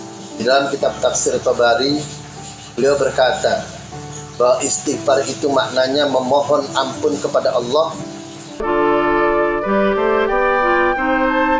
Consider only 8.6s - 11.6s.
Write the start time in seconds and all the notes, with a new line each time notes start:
8.60 D3 F4 A4 D5
9.62 G3 G4 B4
9.95 A3 C5
10.26 B3 D5 G5
10.61 F4
10.96 C4 D#4 C5
11.28 A5